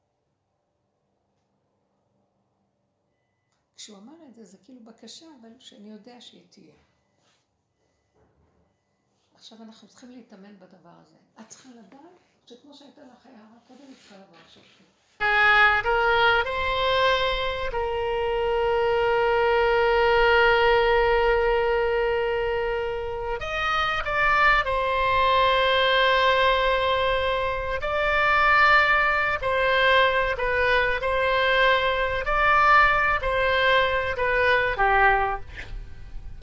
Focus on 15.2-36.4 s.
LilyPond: \new Staff \with { instrumentName = "oboe" } { \time 4/4 \tempo 4 = 95 gis'4 ais'4 c''2 | ais'1~ | ais'1~ | ais'4 dis''4 d''4 c''4~ |
c''1 | d''2~ d''8 c''4. | b'4 c''2 d''4~ | d''8 c''4. b'4 g'4 | }